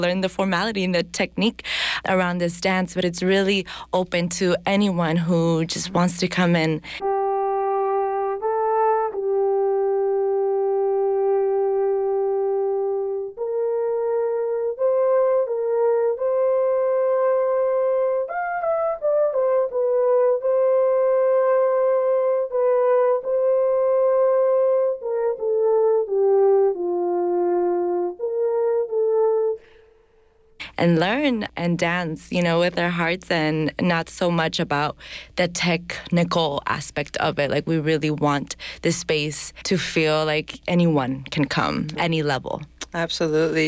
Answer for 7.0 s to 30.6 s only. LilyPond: \new Staff \with { instrumentName = "horn" } { \time 4/4 \tempo 4 = 85 g'2 a'4 g'4~ | g'1~ | g'4 ais'2 c''4 | ais'4 c''2. |
f''8 e''8 d''8 c''8 b'4 c''4~ | c''2 b'4 c''4~ | c''4. ais'8 a'4 g'4 | f'2 ais'4 a'4 | }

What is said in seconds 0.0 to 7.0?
learn the formality and the technique around this dance, but it's really open to anyone who just wants to come in